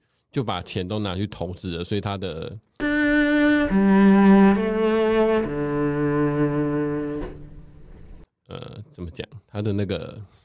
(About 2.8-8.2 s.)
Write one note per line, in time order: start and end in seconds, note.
2.80 3.68 D4
3.70 4.55 G3
4.55 5.44 A3
5.44 7.20 D3